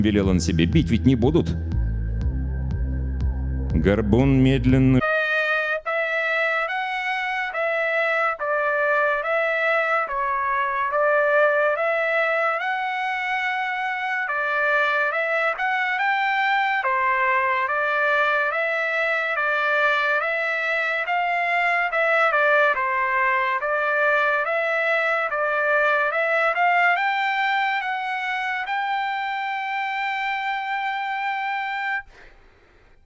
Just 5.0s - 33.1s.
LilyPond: \new Staff \with { instrumentName = "trumpet" } { \time 4/4 \tempo 4 = 71 dis''4 e''4 fis''4 e''4 | d''4 e''4 cis''4 d''4 | e''4 fis''2 d''4 | e''8 fis''8 g''4 c''4 d''4 |
e''4 d''4 e''4 f''4 | e''8 d''8 c''4 d''4 e''4 | d''4 e''8 f''8 g''4 fis''4 | g''1 | }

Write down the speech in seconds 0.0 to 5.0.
велел он себе,— «бить ведь не будут». Горбун медленно